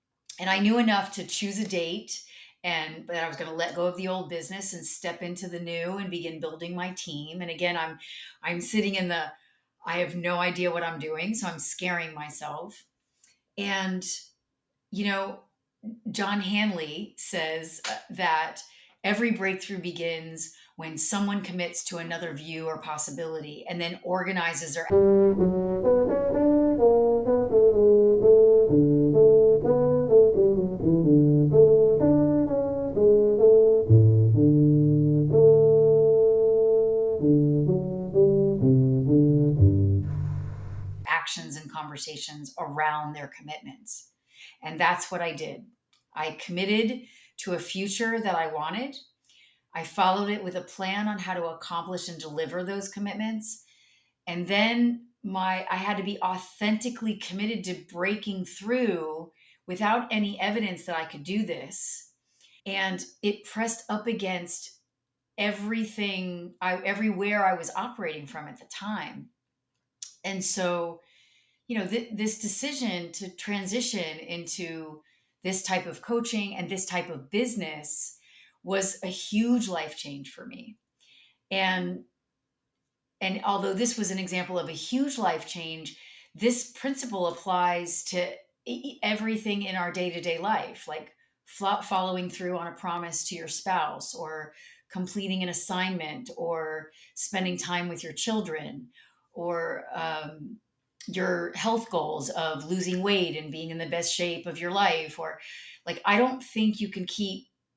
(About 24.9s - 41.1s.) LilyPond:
\new Staff \with { instrumentName = "tuba" } { \time 4/4 \tempo 4 = 127 g4 fis4 b8 cis'8 d'4 | ais4 b8 a8 gis4 a4 | d4 a4 b4 a8 g8 | fis8 e8 d4 a4 d'4 |
cis'4 gis4 a4 a,4 | d2 a2~ | a2 d4 fis4 | g4 c4 d4 g,4 | }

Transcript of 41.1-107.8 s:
actions and conversations around their commitments. And that's what I did. I committed to a future that I wanted. I followed it with a plan on how to accomplish and deliver those commitments. And then my I had to be authentically committed to breaking through without any evidence that I could do this. And it pressed up against everything I everywhere I was operating from at the time. And so, you know, th- this decision to transition into this type of coaching and this type of business was a huge life change for me. And and although this was an example of a huge life change, this principle applies to everything in our day to day life, like following through on a promise to your spouse, or completing an assignment, or spending time with your children, or um, your health goals of losing weight and being in the best shape of your life. Or, like, I don't think you can keep